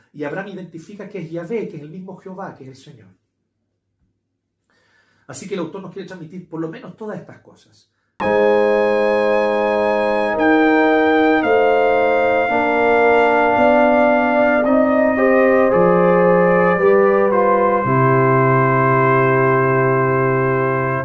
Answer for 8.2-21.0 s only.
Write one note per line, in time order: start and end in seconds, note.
8.20 10.36 G#3
8.20 12.48 D#4
8.20 10.33 C5
8.20 10.35 G#5
10.33 11.42 D#4
10.33 11.40 A#4
10.33 11.42 G5
11.42 12.48 A3
11.42 12.50 C5
11.42 14.64 F5
12.48 13.55 A#3
12.48 14.62 D4
12.48 13.56 A#4
13.56 14.63 B3
13.56 15.16 D5
14.63 15.70 C4
14.63 15.17 D#4
14.63 15.71 D#5
15.16 15.70 G4
15.16 16.77 C5
15.70 16.77 F3
15.70 16.77 G#4
15.70 17.31 D5
16.77 17.84 G3
16.77 17.31 G4
16.77 17.84 B4
17.31 17.85 F4
17.31 21.05 C5
17.84 21.05 C3
17.84 21.05 E4
17.84 21.05 G4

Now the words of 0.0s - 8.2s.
Y Abraham identifica que es Yahvé, que es el mismo Jehová, que es el Señor. Así que el autor nos quiere transmitir por lo menos todas estas cosas.